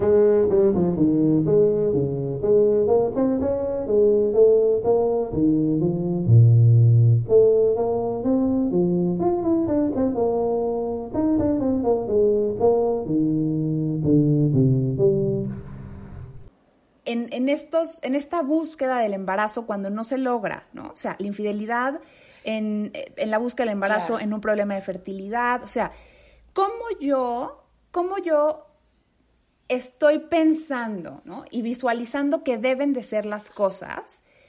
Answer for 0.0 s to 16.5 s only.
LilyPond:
\new Staff \with { instrumentName = "tuba" } { \time 4/4 \tempo 4 = 124 gis4 g8 f8 dis4 gis4 | cis4 gis4 ais8 c'8 cis'4 | gis4 a4 ais4 dis4 | f4 ais,2 a4 |
ais4 c'4 f4 f'8 e'8 | d'8 c'8 ais2 dis'8 d'8 | c'8 ais8 gis4 ais4 dis4~ | dis4 d4 c4 g4 | }